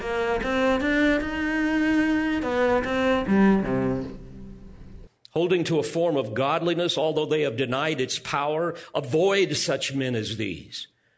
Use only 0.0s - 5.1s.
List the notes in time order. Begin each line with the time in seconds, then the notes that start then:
0.00 A#3
0.43 C4
0.80 D4
1.20 D#4
2.42 B3
2.84 C4
3.27 G3
3.63 C3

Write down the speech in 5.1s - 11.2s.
holding to a form of godliness, although they have denied its power. Avoid such men as these.